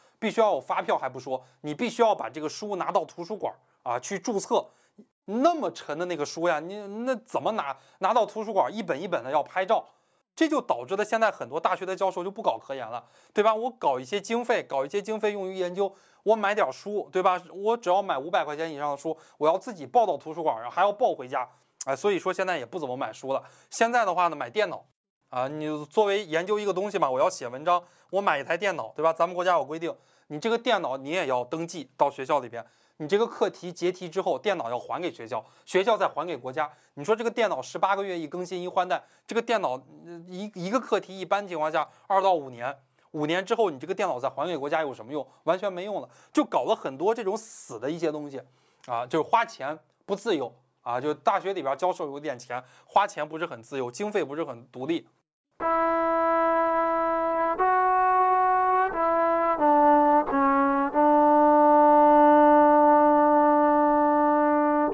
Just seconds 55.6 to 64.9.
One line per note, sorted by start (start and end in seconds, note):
55.60 57.58 E4
57.58 58.92 F#4
58.92 59.58 E4
59.58 60.25 D4
60.30 60.92 C#4
60.92 64.92 D4